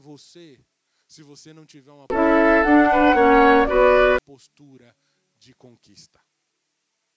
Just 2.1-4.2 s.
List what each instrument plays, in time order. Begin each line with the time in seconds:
2.10 bassoon C#4, clarinet E4, oboe A4, flute E5
2.63 bassoon D4, clarinet D4, flute F#5
2.91 oboe B4
3.13 bassoon A#3, clarinet C#4, oboe C#5
3.65 bassoon B3, clarinet F#4, oboe B4, flute D5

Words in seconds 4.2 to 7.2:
postura de conquista.